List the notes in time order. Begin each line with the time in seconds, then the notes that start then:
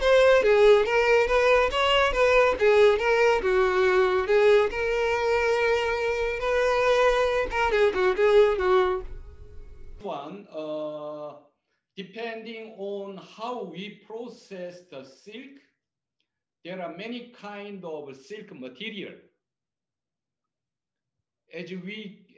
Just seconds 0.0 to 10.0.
0.00 C5
0.43 G#4
0.85 A#4
1.27 B4
1.71 C#5
2.12 B4
2.59 G#4
2.98 A#4
3.41 F#4
4.27 G#4
4.70 A#4
6.39 B4
7.50 A#4
7.71 G#4
7.94 F#4
8.16 G#4
8.58 F#4